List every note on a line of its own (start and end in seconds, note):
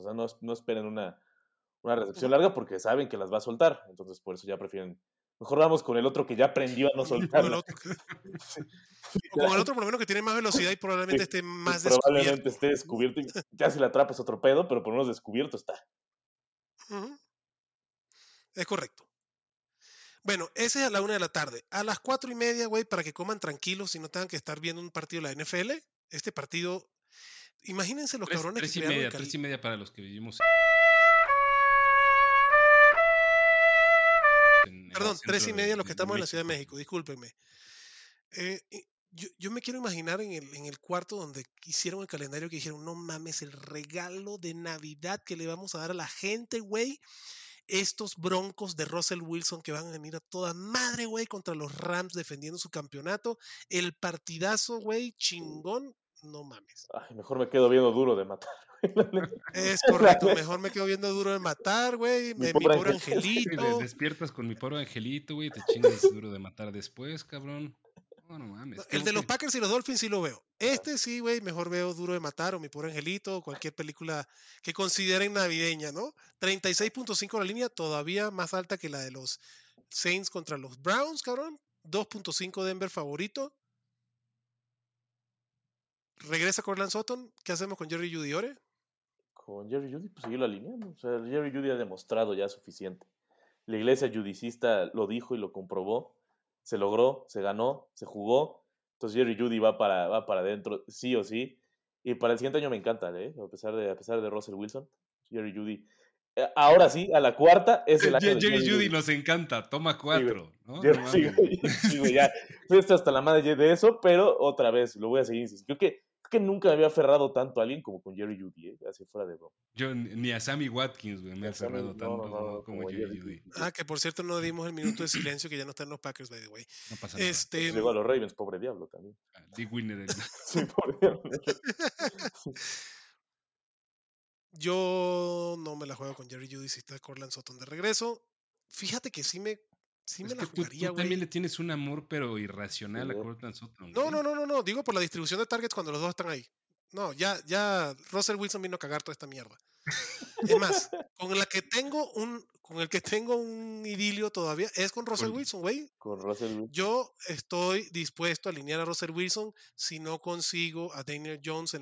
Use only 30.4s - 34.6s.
30.40 31.25 E5
31.27 32.50 C#5
32.50 32.93 D5
32.96 34.22 E5
34.22 34.64 D5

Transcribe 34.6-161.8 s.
en. Perdón, tres y media de- los que estamos en la Ciudad de México, discúlpenme. Eh, yo, yo me quiero imaginar en el, en el cuarto donde hicieron el calendario que dijeron, no mames, el regalo de Navidad que le vamos a dar a la gente, güey. Estos broncos de Russell Wilson que van a venir a toda madre, güey, contra los Rams defendiendo su campeonato. El partidazo, güey, chingón. No mames. Ay, mejor me quedo viendo duro de matar. Es correcto, mejor me quedo viendo duro de matar, güey. Mi Mi, pobre pobre angelito. Despiertas con mi pobre angelito, güey, te chingas duro de matar después, cabrón. No, no mames. El de los Packers y los Dolphins sí lo veo. Este sí, güey, mejor veo Duro de Matar o Mi Pobre Angelito o cualquier película que consideren navideña, ¿no? 36.5 la línea, todavía más alta que la de los Saints contra los Browns, cabrón. 2.5 Denver favorito. Regresa Corland Sutton. ¿Qué hacemos con Jerry Judy Ore? Con Jerry Judy, pues seguir la línea. ¿no? O sea, Jerry Judy ha demostrado ya suficiente. La iglesia judicista lo dijo y lo comprobó. Se logró, se ganó, se jugó. Entonces Jerry Judy va para, va para adentro, sí o sí. Y para el siguiente año me encanta, ¿eh? A pesar de, a pesar de Russell Wilson. Jerry Judy. Eh, Ahora sí, a la cuarta es el año Jerry Judy nos encanta, toma cuatro, ¿no? Jerry- No sí, mames. güey, sí, güey, ya. Estoy hasta- la madre de eso, pero otra vez, lo voy a seguir. Creo que, que nunca me había aferrado tanto a alguien como con Jerry Judy, ¿eh? Así fuera de broma. Yo ni a Sammy Watkins, güey, me Ni ha a Sammy- cerrado no, tanto no, no, ¿no? como como Jerry Judy. Ah, que por cierto no dimos el minuto de silencio que ya no están los Packers, by the way. No pasa nada. Este, Llegó a los Ravens, pobre diablo también. Ah, Dick Winner. el- Sí, pobre diablo. Yo no me la juego con Jerry Judy si está Corland Sutton de regreso. Fíjate que sí me, sí me Es la que tú, jugaría, tú también le tienes un amor, pero irracional a. Cortland Sutton. No, no, no, no, no. Digo por la distribución de targets cuando los dos están ahí. No, ya, ya Russell Wilson vino a cagar toda esta mierda. Es más, con la que tengo un, con el que tengo un idilio todavía es con Russell Con- Wilson, güey. Con Russell Wilson. Yo estoy dispuesto a alinear a Russell Wilson si no consigo a Daniel Jones en